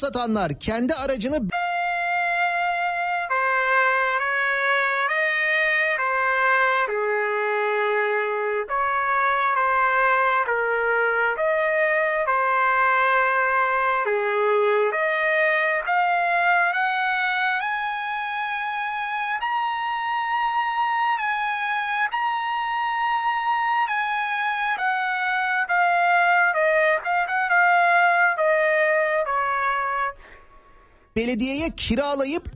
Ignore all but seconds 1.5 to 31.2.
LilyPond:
\new Staff \with { instrumentName = "trumpet" } { \time 4/4 \tempo 4 = 67 f''2 c''4 cis''4 | dis''4 c''4 gis'2 | cis''4 c''4 ais'4 dis''4 | c''2 gis'4 dis''4 |
f''4 fis''4 gis''2 | ais''2 gis''4 ais''4~ | ais''4 gis''4 fis''4 f''4 | dis''8 f''16 fis''16 f''4 dis''4 cis''4 | }